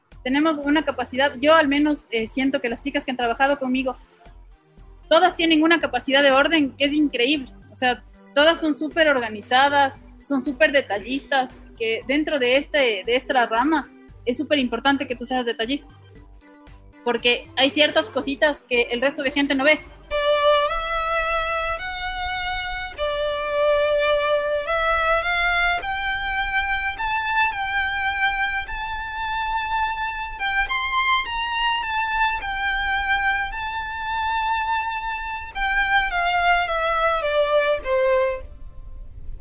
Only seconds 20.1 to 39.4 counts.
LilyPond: \new Staff \with { instrumentName = "violin" } { \time 4/4 \tempo 4 = 105 d''4 e''2 fis''4~ | fis''4 d''2. | e''4 f''4 g''2 | a''4 g''2 a''4~ |
a''2 g''8 c'''4 ais''8~ | ais''8 a''4 g''2 a''8~ | a''2. g''4 | f''4 e''4 d''4 c''4 | }